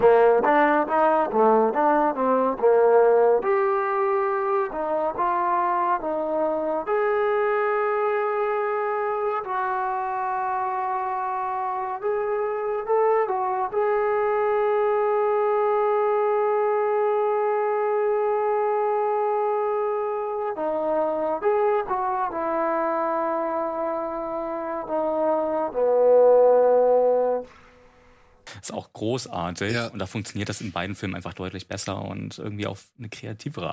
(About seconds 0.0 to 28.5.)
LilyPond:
\new Staff \with { instrumentName = "trombone" } { \time 4/4 \tempo 4 = 70 ais8 d'8 dis'8 a8 d'8 c'8 ais4 | g'4. dis'8 f'4 dis'4 | gis'2. fis'4~ | fis'2 gis'4 a'8 fis'8 |
gis'1~ | gis'1 | dis'4 gis'8 fis'8 e'2~ | e'4 dis'4 b2 | }